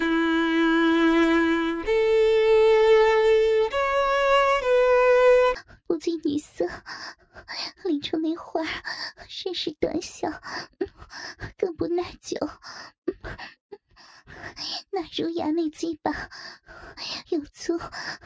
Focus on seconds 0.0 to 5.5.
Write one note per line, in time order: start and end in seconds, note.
0.00 1.84 E4
1.86 3.70 A4
3.71 4.62 C#5
4.62 5.54 B4